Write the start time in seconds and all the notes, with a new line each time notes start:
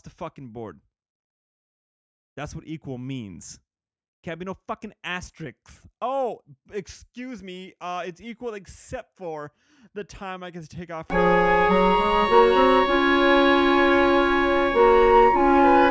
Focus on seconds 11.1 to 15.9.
11.10 F3 G#4 C#5 G#5
11.68 F#3 A#5
11.98 G#3
12.28 A#3 F#4
12.54 C4
12.87 C#4 F4 G#5
14.73 A#3 F#4 A#5
15.31 C#4 F4 G#5
15.63 B4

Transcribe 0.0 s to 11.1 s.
the fucking board. That's what equal means. Can't be no fucking asterisks. Oh, excuse me. Uh, it's equal except for the time I to take off